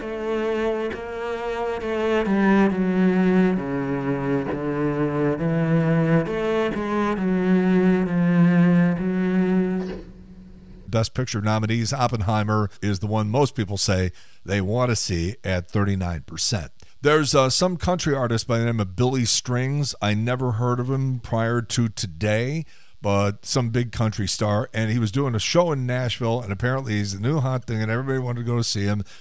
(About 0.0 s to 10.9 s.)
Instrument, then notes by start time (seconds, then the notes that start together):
cello
0.00 A3
0.93 A#3
1.81 A3
2.26 G3
2.70 F#3
3.57 C#3
4.51 D3
5.38 E3
6.26 A3
6.74 G#3
7.17 F#3
8.06 F3
8.98 F#3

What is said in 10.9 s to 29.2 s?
Best Picture nominees. Oppenheimer is the one most people say they want to see at 39%. There's uh, some country artist by the name of Billy Strings. I never heard of him prior to today, but some big country star. And he was doing a show in Nashville, and apparently he's the new hot thing, and everybody wanted to go to see him.